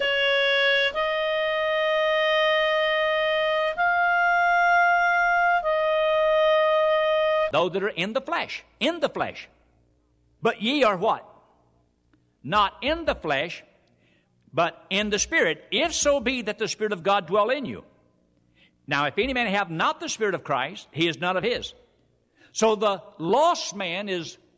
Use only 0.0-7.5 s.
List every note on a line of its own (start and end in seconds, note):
0.00 0.93 C#5
0.93 3.75 D#5
3.75 5.62 F5
5.62 7.50 D#5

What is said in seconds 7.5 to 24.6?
Those that are in the flesh. In the flesh. But ye are what? Not in the flesh, but in the Spirit, if so be that the Spirit of God dwell in you. Now, if any man have not the Spirit of Christ, he is none of his. So the lost man is